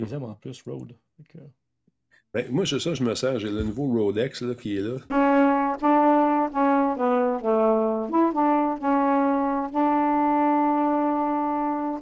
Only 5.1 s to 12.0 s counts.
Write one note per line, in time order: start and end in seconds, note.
5.10 5.76 C#4
5.80 6.49 D4
6.51 6.96 C#4
6.96 7.41 B3
7.41 8.09 A3
8.09 8.32 E4
8.32 8.78 D4
8.78 9.69 C#4
9.69 12.00 D4